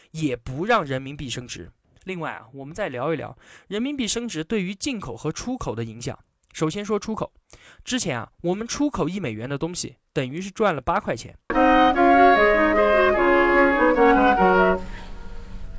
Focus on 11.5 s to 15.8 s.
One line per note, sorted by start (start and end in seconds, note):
11.50 11.92 C4
11.50 11.91 D#4
11.50 11.94 D#5
11.50 11.94 F#5
11.92 12.33 C#4
11.92 12.14 F4
11.92 12.75 C#5
11.92 12.35 F5
12.14 12.34 F#4
12.35 13.17 G#3
12.35 12.54 G#4
12.35 13.16 D#5
12.54 12.74 D#4
12.74 12.93 G#4
12.74 13.12 C5
12.93 13.13 F#4
13.12 13.53 C#3
13.12 13.73 F4
13.12 13.93 G#4
13.12 13.95 C#5
13.53 13.73 C#4
13.73 13.95 B3
13.73 13.93 D#4
13.93 14.15 A#3
13.93 14.34 C#4
13.93 14.14 C#5
13.93 14.56 F#5
14.14 14.35 G#3
14.14 14.35 B4
14.36 14.79 F#3
14.36 14.77 F#4
14.36 14.76 A#4
14.56 14.77 E5